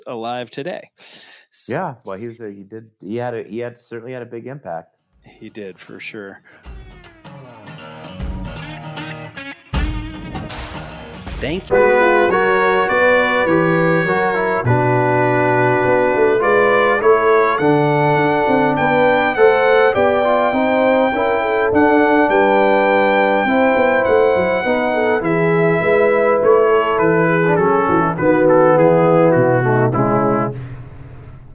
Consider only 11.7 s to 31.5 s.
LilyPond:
<<
  \new Staff \with { instrumentName = "trumpet" } { \time 4/4 \tempo 4 = 102 b'4 cis''4 d''4 cis''4~ | cis''4 b'2. | d''4 cis''4 fis''2 | g''4 fis''4 g''2~ |
g''4 fis''4 g''2~ | g''4 fis''2 e''4~ | e''4 cis''4 b'4 a'4 | b'8 a'8 gis'4 fis'4 e'4 | }
  \new Staff \with { instrumentName = "horn" } { \time 4/4 fis'8 f'8 ais'4 b'2 | ais'4 fis'2. | b'4 a'2. | b'4 c''4 d''4 c''4 |
ais'8 a'4. b'2 | c''2 b'8 a'8 gis'4 | b'4. a'4 gis'4 fis'16 e'16 | fis'4 e'4. dis'8 cis'4 | }
  \new Staff \with { instrumentName = "trombone" } { \time 4/4 b4 fis'2 g'4 | fis'8 e'8 d'2. | f'4 e'4 d'2~ | d'4 a'4 g'8 f'8 dis'4 |
e'4 d'2. | e'2 dis'4 e'4~ | e'2~ e'8. d'16 cis'4 | b2~ b8 a8 gis4 | }
  \new Staff \with { instrumentName = "tuba" } { \time 4/4 gis4 fis4 b4 e4 | fis4 b,2 b8 a8 | gis4 a4 d4 d'8 c'8 | b4 a4 b4 c'4 |
cis'4 d'4 g2 | c'8 b8 a8 fis8 b4 e4 | gis4 a4 e4 fis8 e8 | dis4 e4 b,4 cis4 | }
>>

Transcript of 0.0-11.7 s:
alive today. So, yeah. Well, he was a, he did he had a he had certainly had a big impact. He did for sure. Thank